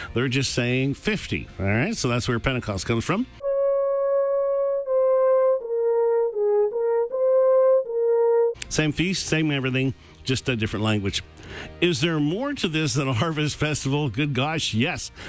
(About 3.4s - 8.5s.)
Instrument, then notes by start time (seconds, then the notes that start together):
horn
3.40 C#5
4.85 C5
5.61 A#4
6.33 G#4
6.71 A#4
7.10 C5
7.85 A#4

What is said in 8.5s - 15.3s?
Same feast, same everything, just a different language. Is there more to this than a harvest festival? Good gosh, yes.